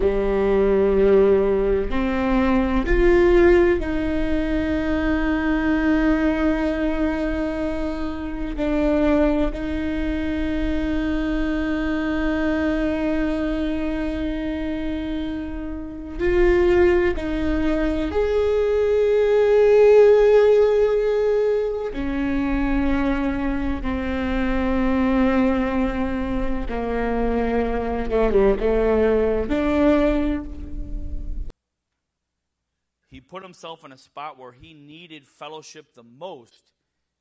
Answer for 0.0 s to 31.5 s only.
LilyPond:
\new Staff \with { instrumentName = "viola" } { \time 4/4 \tempo 4 = 63 g2 c'4 f'4 | dis'1~ | dis'4 d'4 dis'2~ | dis'1~ |
dis'4 f'4 dis'4 gis'4~ | gis'2. cis'4~ | cis'4 c'2. | ais4. a16 g16 a4 d'4 | }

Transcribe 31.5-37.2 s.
He put himself in a spot where he needed fellowship the most.